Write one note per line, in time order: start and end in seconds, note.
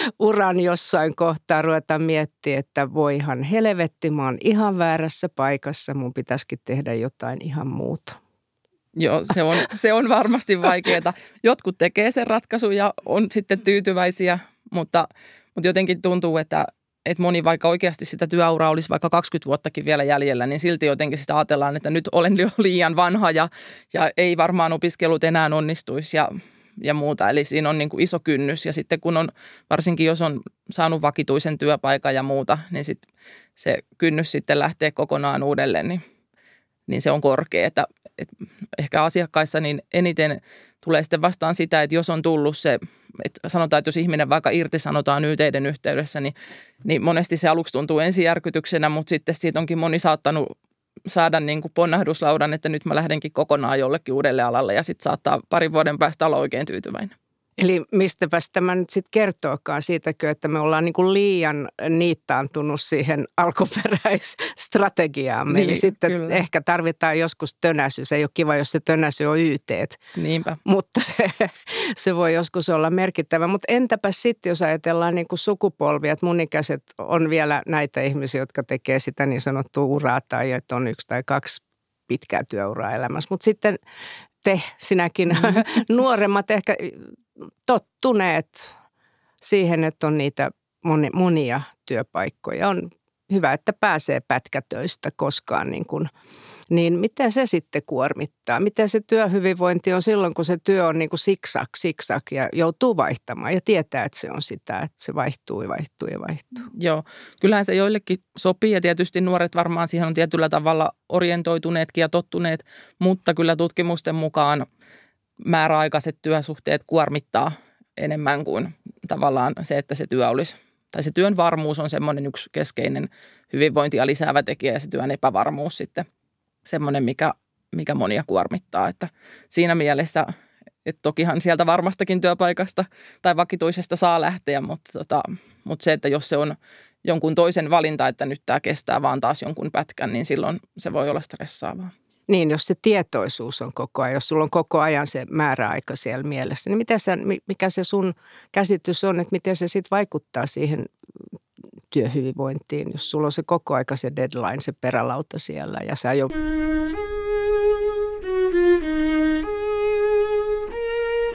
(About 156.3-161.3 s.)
156.30 156.93 D#4
156.93 158.19 G#4
158.23 158.52 F#4
158.52 158.81 F4
158.81 159.42 D#4
159.42 160.69 G#4
160.71 161.34 A#4